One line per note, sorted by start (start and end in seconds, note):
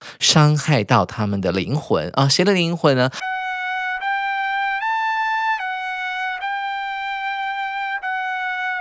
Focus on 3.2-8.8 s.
3.20 4.00 F#5
4.00 4.80 G5
4.80 5.59 A5
5.59 6.39 F#5
6.40 8.00 G5
8.02 8.81 F#5